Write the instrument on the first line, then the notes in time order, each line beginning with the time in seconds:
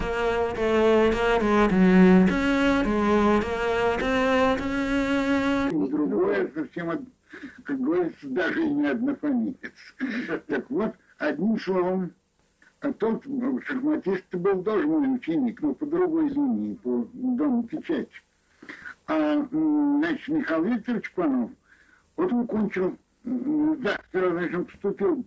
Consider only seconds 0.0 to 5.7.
cello
0.00 A#3
0.56 A3
1.12 A#3
1.41 G#3
1.70 F#3
2.29 C#4
2.84 G#3
3.42 A#3
4.01 C4
4.58 C#4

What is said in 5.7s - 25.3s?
не, не другое, другое, совсем, как говорится, даже и не однофамилец. Так вот, одним словом, тот шахматист был тоже мой ученик, но по другой линии, по дому печати. А, значит, Михаил Викторович Панов, вот он кончил да, значит, он вступил